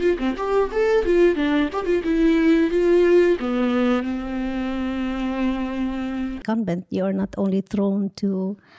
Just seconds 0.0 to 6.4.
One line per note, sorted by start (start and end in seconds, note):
0.00 0.17 F4
0.18 0.35 C4
0.36 0.70 G4
0.71 1.05 A4
1.05 1.35 F4
1.35 1.69 D4
1.72 1.85 G4
1.85 2.02 F4
2.03 2.70 E4
2.70 3.37 F4
3.39 4.02 B3
4.02 6.38 C4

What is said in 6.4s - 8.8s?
convent, you are not only thrown to